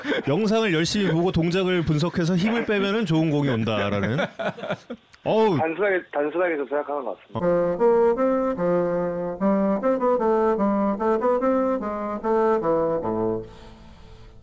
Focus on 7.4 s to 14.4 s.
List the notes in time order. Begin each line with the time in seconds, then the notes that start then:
7.40 F3
7.78 A#3
8.15 C4
8.56 F3
9.40 G3
9.82 C4
9.98 B3
10.18 A3
10.57 G3
10.98 A3
11.20 B3
11.40 C4
11.79 G#3
12.22 A3
12.60 E3
13.01 A2